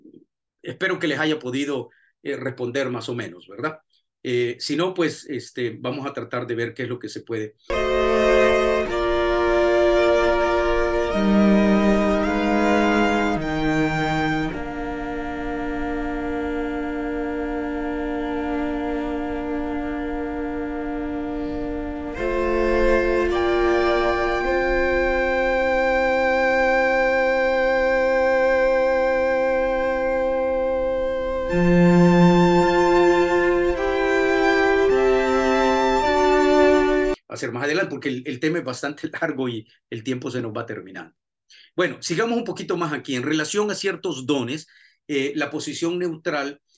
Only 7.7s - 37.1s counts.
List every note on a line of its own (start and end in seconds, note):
7.70 8.85 A3
7.70 8.87 F#4
7.70 8.83 C5
7.70 8.86 D#5
8.86 11.13 A#3
8.86 11.12 F4
8.86 12.26 A#4
8.86 11.10 D5
11.10 12.25 G3
11.10 14.51 D#4
11.10 12.23 D#5
12.23 13.36 G#3
12.23 13.38 B4
12.23 13.36 F5
13.36 14.49 D#3
13.36 22.14 A#4
13.36 14.53 G5
14.52 22.17 A#3
14.52 22.16 D4
14.52 23.30 F5
22.14 23.30 A3
22.14 25.55 F4
22.14 23.27 C5
23.30 24.43 A#3
23.30 24.43 D5
23.30 31.49 G5
24.44 31.51 C4
24.44 34.92 C5
25.55 31.50 E4
31.49 32.62 F3
31.49 33.76 F4
31.49 33.75 A5
32.62 33.75 F4
33.75 34.88 E4
33.75 36.03 G4
33.75 34.89 G5
34.89 36.03 C4
34.89 36.01 E5
34.89 37.14 A5
36.01 37.14 D4
36.01 37.14 F#4
36.01 37.14 D5